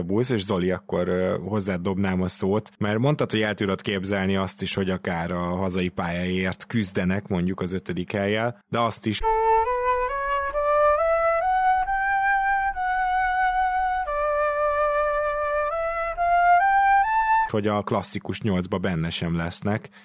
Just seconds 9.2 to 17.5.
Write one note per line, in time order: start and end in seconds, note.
9.22 9.64 A4
9.64 10.08 B4
10.08 10.52 C#5
10.53 10.97 D5
10.97 11.40 E5
11.40 11.84 F#5
11.85 12.73 G5
12.73 14.05 F#5
14.05 15.70 D5
15.70 16.14 E5
16.16 16.59 F5
16.59 17.03 G5
17.03 17.47 A5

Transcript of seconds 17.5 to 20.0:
hogy a klasszikus nyolcba benne sem lesznek,